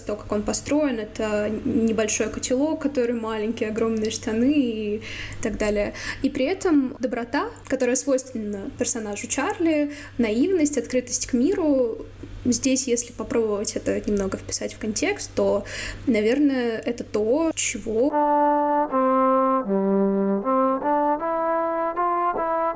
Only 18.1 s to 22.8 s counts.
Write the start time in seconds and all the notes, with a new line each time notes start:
18.10 D4
18.90 C4
19.64 G3
20.42 C4
20.82 D4
21.19 E4
21.95 F4
22.36 E4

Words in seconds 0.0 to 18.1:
то, как он построен, это небольшой котелок, который маленький, огромные штаны и так далее. И при этом доброта, которая свойственна персонажу Чарли, наивность, открытость к миру, Здесь, если попробовать это немного вписать в контекст, то, наверное, это то, чего